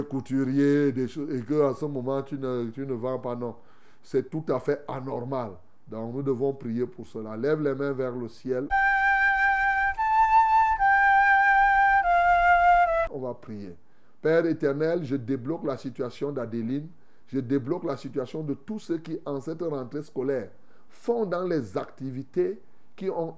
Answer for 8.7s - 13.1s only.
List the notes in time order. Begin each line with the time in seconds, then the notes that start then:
8.70 G5
9.97 A5
10.78 G5
12.02 F5
12.86 E5